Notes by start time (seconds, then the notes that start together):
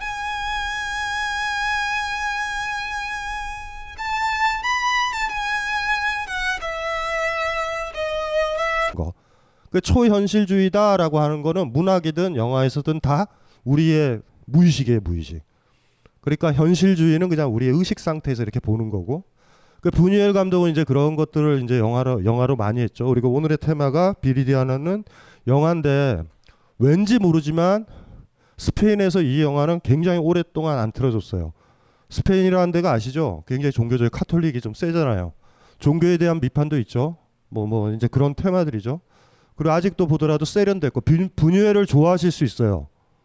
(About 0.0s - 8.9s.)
0.00 G#5
3.98 A5
4.63 B5
5.12 A5
5.29 G#5
6.26 F#5
6.61 E5
7.94 D#5
8.57 E5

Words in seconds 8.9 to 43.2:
거. 그 초현실주의다라고 하는 거는 문학이든 영화에서든 다 우리의 무의식이에요, 무의식. 그러니까 현실주의는 그냥 우리의 의식 상태에서 이렇게 보는 거고. 그 부니엘 감독은 이제 그런 것들을 이제 영화로 영화로 많이 했죠. 그리고 오늘의 테마가 비리디아나는 영화인데 왠지 모르지만 스페인에서 이 영화는 굉장히 오랫동안 안 틀어졌어요. 스페인이라는 데가 아시죠? 굉장히 종교적 카톨릭이 좀 세잖아요. 종교에 대한 비판도 있죠. 뭐, 뭐, 이제 그런 테마들이죠. 그리고 아직도 보더라도 세련됐고, 분- 분유회를 좋아하실 수 있어요.